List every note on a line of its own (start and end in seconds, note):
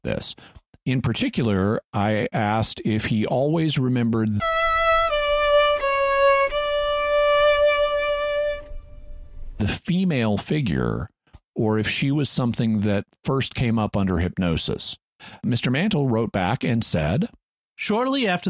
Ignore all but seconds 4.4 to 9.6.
4.40 5.09 E5
5.09 5.79 D5
5.80 6.49 C#5
6.50 8.60 D5